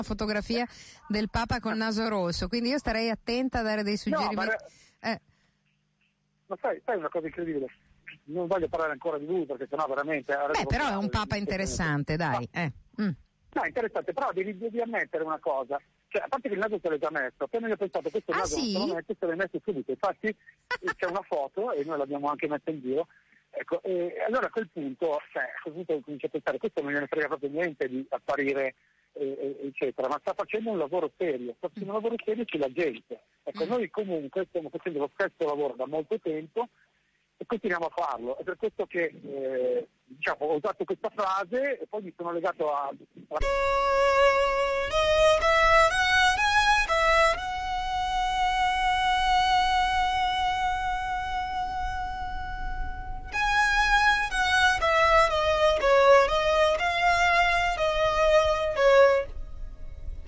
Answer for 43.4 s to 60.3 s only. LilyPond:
\new Staff \with { instrumentName = "violin" } { \time 4/4 \tempo 4 = 121 cis''2. dis''4 | e''4 fis''4 gis''4 e''4 | fis''1~ | fis''1~ |
fis''1 | gis''2 fis''4 e''4 | dis''4 cis''4 dis''4 f''4~ | f''4 dis''2 cis''4 | }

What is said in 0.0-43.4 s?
fotografia del Papa col naso rosso. Quindi io starei attenta a dare dei No, ma, suggerimenti. Eh, ma sai, sai una cosa incredibile? Non voglio parlare ancora di lui perché sennò veramente... beh, però è un Papa interessante, dai. Eh. Mm. No, interessante, però devi, devi ammettere una cosa. Cioè, a parte che il naso te l'hai già messo, appena io ho pensato questo Ah, naso sì? non te lo metto, te l'hai messo subito. Infatti c'è una foto e noi l'abbiamo anche messa in giro. Ecco, e allora a quel punto, cioè, a quel punto comincio a pensare, questo non gliene frega proprio niente di apparire, eccetera, ma sta facendo un lavoro serio, sta facendo un lavoro serio sulla gente. Ecco, Mm. noi comunque stiamo facendo lo stesso lavoro da molto tempo e continuiamo a farlo. È per questo che eh, diciamo, ho usato questa frase e poi mi sono legato a- alla